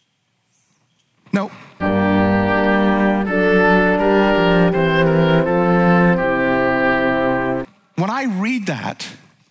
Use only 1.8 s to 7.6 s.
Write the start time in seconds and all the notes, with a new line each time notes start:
1.80 G2 A#3 D4 G4
2.53 G3
3.25 F#3 D4 A4
3.98 G3 G4 A#4
4.36 F3
4.72 E3 C4 C5
5.05 A#4
5.44 F3 F4 A4
6.16 C3 E4 G4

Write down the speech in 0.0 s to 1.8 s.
Now,